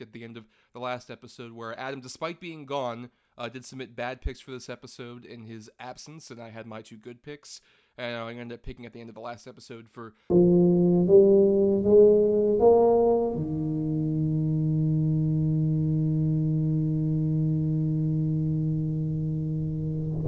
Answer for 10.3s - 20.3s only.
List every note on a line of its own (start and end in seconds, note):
10.30 11.07 F3
11.07 11.83 G3
11.83 12.59 G#3
12.59 13.35 A#3
13.35 20.27 D#3